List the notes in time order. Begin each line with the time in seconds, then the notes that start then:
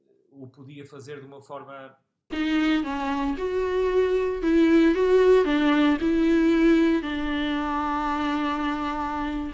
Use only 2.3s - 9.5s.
2.32 D#4
2.83 C#4
3.37 F#4
4.42 E4
4.94 F#4
5.45 D4
6.00 E4
7.02 D4